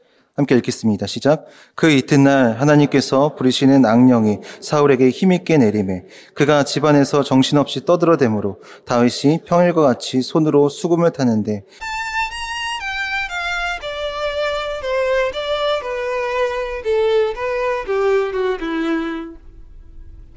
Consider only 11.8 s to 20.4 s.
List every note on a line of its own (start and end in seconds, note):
11.80 12.30 A5
12.31 12.79 A#5
12.79 13.28 G5
13.28 13.79 F5
13.81 14.81 D5
14.81 15.31 C5
15.33 15.81 D5
15.81 16.82 B4
16.84 17.34 A4
17.35 17.85 B4
17.86 18.33 G4
18.33 18.58 F#4
18.60 19.35 E4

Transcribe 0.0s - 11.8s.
함께 읽겠습니다. 시작. 그 이튿날 하나님께서 부리시는 악령이 사울에게 힘있게 내림에 그가 집안에서 정신없이 떠들어대므로 다윗이 평일과 같이 손으로 수금을 타는데